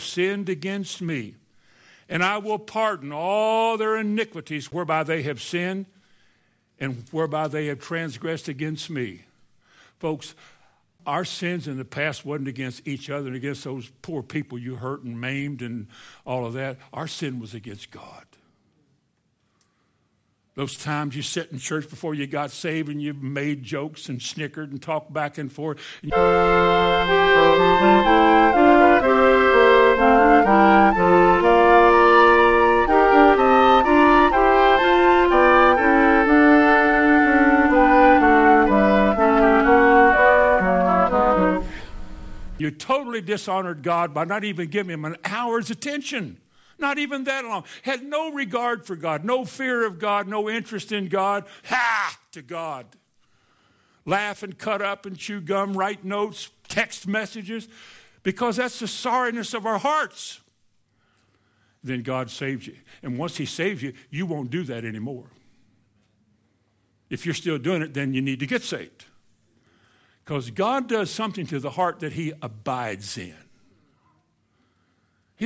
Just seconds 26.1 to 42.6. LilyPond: <<
  \new Staff \with { instrumentName = "flute" } { \time 4/4 \tempo 4 = 124 f''2 g''4 a''4 | g''4 f''4 e''2 | f''4 g''4 a''4 f''4 | ais''2 g''4 a''4 |
ais''4 g''4 a''4 g''4~ | g''4 fis''2. | g''4 fis''4 e''2 | fis''4 d''4 cis''4 b'4 | }
  \new Staff \with { instrumentName = "oboe" } { \time 4/4 c''1~ | c''4. b'8 c''2~ | c''4 ais'4 a'4 d''4~ | d''2 ais'4 dis''4 |
d''4 c''2 d''4 | a'1 | b'4 fis'4 b'4 a'8 g'8 | fis'2~ fis'8 e'8 dis'4 | }
  \new Staff \with { instrumentName = "clarinet" } { \time 4/4 a'2 g'4. f'8 | e'4 f'4 g'2 | c'8 d'8 e'4 f'2~ | f'2 g'2 |
f'4 g'4 f'2 | e'4 d'2.~ | d'2. cis'4~ | cis'4 b4 ais4 b8 dis'8 | }
  \new Staff \with { instrumentName = "bassoon" } { \time 4/4 f2~ f8 e8 f8 g8 | a4 d'4 c'4 ais4 | a4 g4 f4 ais4~ | ais2 dis'8 d'8 c'4 |
d'4 e'4 f'4 b4 | cis'4 d'2 cis'4 | b4 a4 g4 a4 | ais4 b4 fis4 gis8 fis8 | }
>>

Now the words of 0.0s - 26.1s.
sinned against me. And I will pardon all their iniquities, whereby they have sinned and whereby they have transgressed against me. Folks, our sins in the past wasn't against each other and against those poor people you hurt and maimed and all of that. Our sin was against God. Those times you sit in church before you got saved and you made jokes and snickered and talked back and forth, and